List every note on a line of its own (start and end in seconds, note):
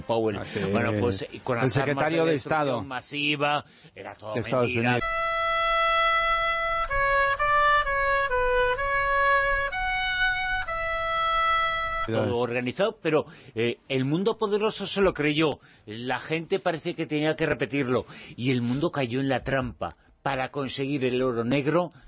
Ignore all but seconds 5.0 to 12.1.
5.00 6.87 E5
6.89 7.36 C#5
7.38 7.85 D5
7.85 8.29 C#5
8.29 8.76 B4
8.76 9.71 C#5
9.71 10.65 F#5
10.66 12.08 E5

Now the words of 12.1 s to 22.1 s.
todo organizado, pero eh, el mundo poderoso se lo creyó. La gente parece que tenía que repetirlo. Y el mundo cayó en la trampa para conseguir el oro negro